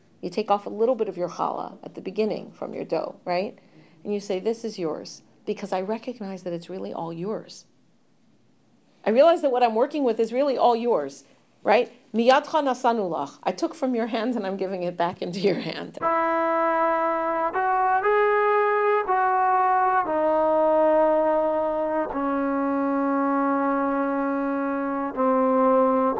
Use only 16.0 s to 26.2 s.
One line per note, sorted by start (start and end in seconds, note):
16.01 17.53 E4
17.53 18.02 F#4
18.02 19.04 G#4
19.07 20.05 F#4
20.05 22.09 D#4
22.12 25.14 C#4
25.14 26.16 C4